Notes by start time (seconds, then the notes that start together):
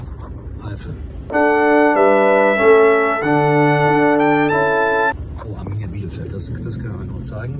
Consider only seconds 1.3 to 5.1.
1.30 D4 A4 F#5
1.94 G3 B4 E5
2.56 A3 C#4 A4
3.22 D3 D4 F#5
3.87 D4
4.18 G5
4.49 C#4 E4 A5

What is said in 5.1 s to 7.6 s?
Oh, Arminia Bielefeld. Das, das kann ich euch noch zeigen.